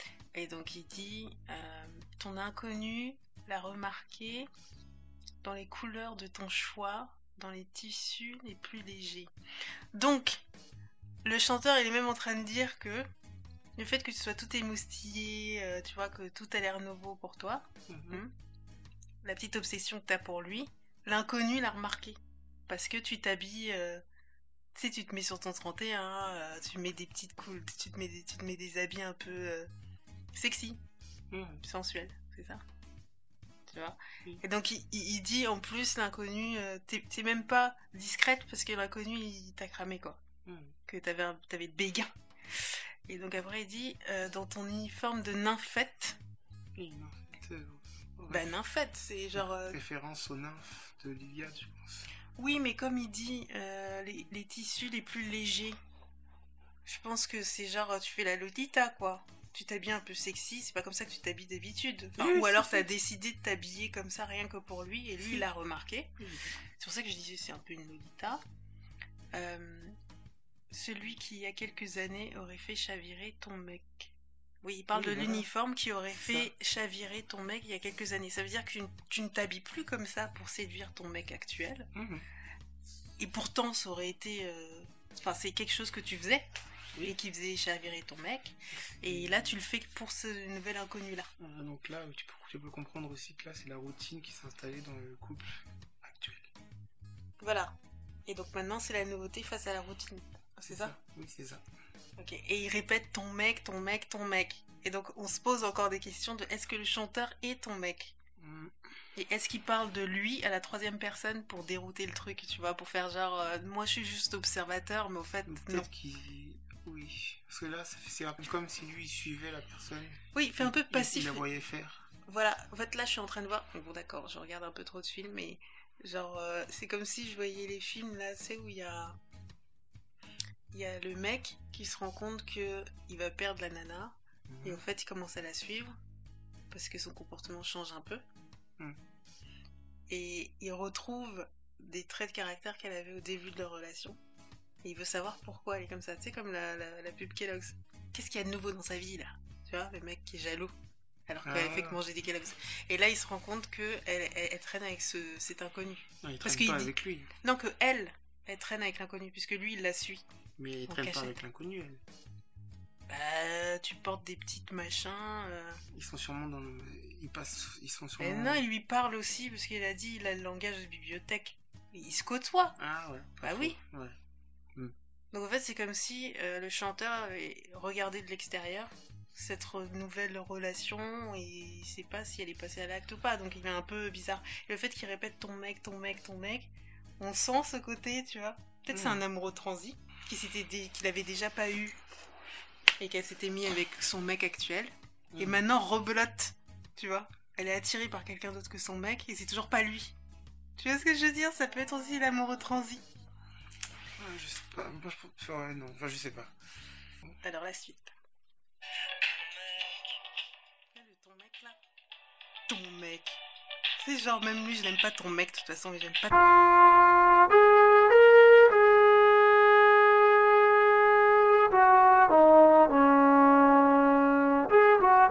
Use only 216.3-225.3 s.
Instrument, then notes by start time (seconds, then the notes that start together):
trombone
216.31 F4
217.49 G#4
218.10 A#4
218.70 G#4
221.71 F#4
222.29 D#4
222.89 C#4
224.69 G#4
225.00 F#4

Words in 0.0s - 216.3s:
Et donc il dit euh, Ton inconnu l'a remarqué dans les couleurs de ton choix, dans les tissus les plus légers. Donc, le chanteur, il est même en train de dire que le fait que tu sois tout émoustillé, euh, tu vois, que tout a l'air nouveau pour toi, Mhm. la petite obsession que t'as pour lui, l'inconnu l'a remarqué. Parce que tu t'habilles, euh, tu sais, tu te mets sur ton 31, euh, tu mets des petites coules, tu te mets des, tu te mets des habits un peu euh, sexy, Mhm. sensuels, c'est ça Tu vois. Et donc il, dit en plus, l'inconnu, euh, t'es même pas discrète parce que l'inconnu, il t'a cramé quoi. Mhm. Que t'avais t'avais le béguin. Et donc après il dit, euh, dans ton uniforme de nymphette, Oui, ouais. bah nymphette, c'est genre... Référence aux nymphes de l'Iliade, je pense. Oui, mais comme il dit, euh, les, les tissus les plus légers, je pense que c'est genre, tu fais la Lolita, quoi. Tu t'habilles un peu sexy, c'est pas comme ça que tu t'habilles d'habitude. Enfin, Oui, ou alors t'as décidé de t'habiller comme ça rien que pour lui, et lui il l'a remarqué. Oui, C'est pour ça que je disais c'est un peu une Lolita. Euh, celui qui, il y a quelques années, aurait fait chavirer ton mec. Oui, il parle Oui, de l'uniforme qui aurait fait chavirer ton mec il y a quelques années. Ça veut dire que tu, ne- t'habilles plus comme ça pour séduire ton mec actuel. Mhm. Et pourtant, ça aurait été. euh, Enfin, c'est quelque chose que tu faisais Oui. et qui faisait chavirer ton mec. Et là, tu le fais pour ce nouvel inconnu-là. Donc là, tu peux, tu peux comprendre aussi que là, c'est la routine qui s'est installée dans le couple actuel. Voilà. Et donc maintenant, c'est la nouveauté face à la routine. C'est ça Oui, c'est ça. Et il répète ton mec, ton mec, ton mec. Et donc, on se pose encore des questions de est-ce que le chanteur est ton mec? Mhm. Et est-ce qu'il parle de lui à la troisième personne pour dérouter le truc, tu vois, pour faire genre, euh, moi je suis juste observateur, mais au fait. Peut-être qu'il. Oui. Parce que là, c'est un peu comme si lui, il suivait la personne. Oui, il fait un peu passif. Il la voyait faire. Voilà, en fait là je suis en train de voir. Bon d'accord, je regarde un peu trop de films, mais genre euh, c'est comme si je voyais les films là, sais où il y a il y a le mec qui se rend compte que il va perdre la nana et en fait il commence à la suivre parce que son comportement change un peu Mm. et il retrouve des traits de caractère qu'elle avait au début de leur relation et il veut savoir pourquoi elle est comme ça. Tu sais comme la, la, la pub Kellogg's. Qu'est-ce qu'il y a de nouveau dans sa vie là? Tu vois, le mec qui est jaloux alors qu'elle Ah. fait que manger des Kellogg's. Et là, il se rend compte que elle, elle- elle traîne avec ce, cet inconnu. Non, il Parce traîne qu'il pas dit- avec lui. Non, que elle, elle traîne avec l'inconnu, puisque lui, il la suit. Mais En traîne pas avec l'inconnu, elle. Bah, tu portes des petites machins. euh. Ils sont sûrement dans le. Ils passent. Ils sont sûrement. Et non, il lui parle aussi, parce qu'il a dit, il a le langage de bibliothèque. Il se côtoie. Ah ouais. pas Bah faux. oui. Ouais. Donc en fait, c'est comme si euh, le chanteur avait regardé de l'extérieur cette re- nouvelle relation et il sait pas si elle est passée à l'acte ou pas. Donc il est un peu bizarre. Et le fait qu'il répète ton mec, ton mec, ton mec, on sent ce côté, tu vois. Peut-être c'est Mm. un amoureux transi qui s'était qu'il avait déjà pas eu et qu'elle s'était mis avec son mec actuel. Et Mm. maintenant rebelote, tu vois. Elle est attirée par quelqu'un d'autre que son mec et c'est toujours pas lui. Tu vois ce que je veux dire? Ça peut être aussi l'amoureux transi. Ouais, je sais pas. Moi, je ouais, non, enfin, je sais pas. Alors la suite. Ton mec là. Ton mec. C'est genre même lui je l'aime pas ton mec de toute façon mais j'aime pas